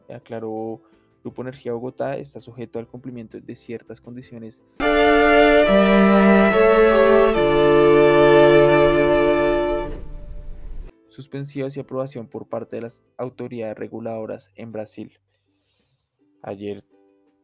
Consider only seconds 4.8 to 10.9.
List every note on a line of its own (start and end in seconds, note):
4.80 5.65 D4
4.80 5.66 A4
4.80 6.50 D5
4.80 5.65 F5
5.66 6.52 G3
5.66 6.51 A#4
5.66 7.34 E5
6.51 7.36 A3
6.51 6.90 A4
6.51 7.32 C#5
6.90 7.32 G4
7.32 9.90 D3
7.32 9.88 F4
7.32 9.86 A4
7.32 9.88 D5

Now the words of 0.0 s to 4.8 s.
aclaró Grupo Energía Bogotá, está sujeto al cumplimiento de ciertas condiciones